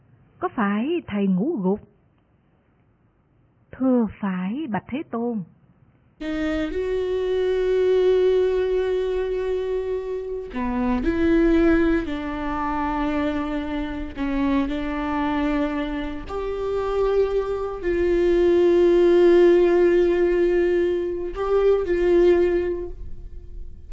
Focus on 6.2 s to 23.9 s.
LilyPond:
\new Staff \with { instrumentName = "viola" } { \time 4/4 \tempo 4 = 115 dis'4 fis'2.~ | fis'1~ | fis'16 b4 e'2 d'8.~ | d'2.~ d'16 cis'8.~ |
cis'16 d'2. g'8.~ | g'2~ g'16 f'4.~ f'16~ | f'1~ | f'4 g'4 f'2 | }